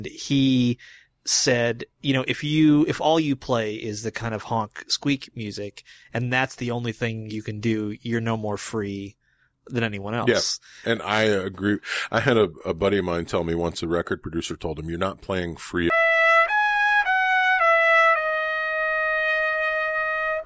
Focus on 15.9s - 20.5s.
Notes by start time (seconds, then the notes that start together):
15.90 E5
16.48 G#5
17.05 F#5
17.60 E5
18.15 D#5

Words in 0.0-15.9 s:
he said, you know, if you if all you play is the kind of honk squeak music, and that's the only thing you can do, you're no more free than anyone else. Yeah, And I agree. I had a, a buddy of mine tell me once a record producer told him, you're not playing free